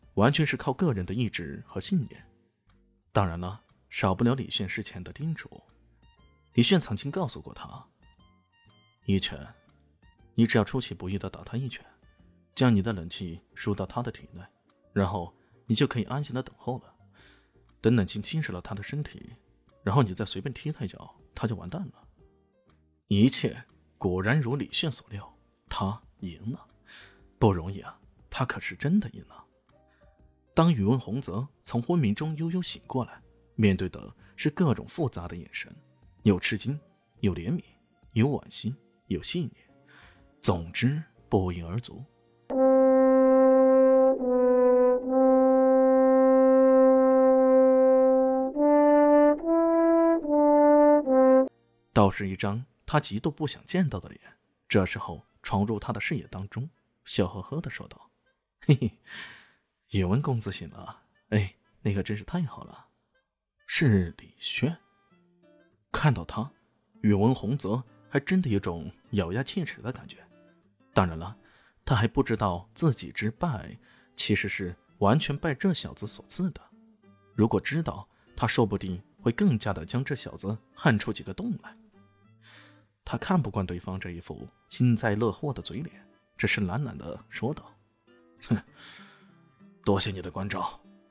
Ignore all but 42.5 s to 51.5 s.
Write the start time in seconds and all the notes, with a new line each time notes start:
42.50 C4
44.19 B3
45.02 C4
48.54 D4
49.37 E4
50.22 D4
51.04 C4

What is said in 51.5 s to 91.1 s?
倒是一张他极度不想见到的脸，这时候闯入他的视野当中，笑呵呵的说道：“嘿嘿，宇文公子醒了，哎，那可真是太好了。”是李轩。看到他，宇文宏泽还真的有种咬牙切齿的感觉。当然了，他还不知道自己之败其实是。完全拜这小子所赐的。如果知道，他说不定会更加的将这小子焊出几个洞来。他看不惯对方这一副幸灾乐祸的嘴脸，只是懒懒的说道：“哼，多谢你的关照，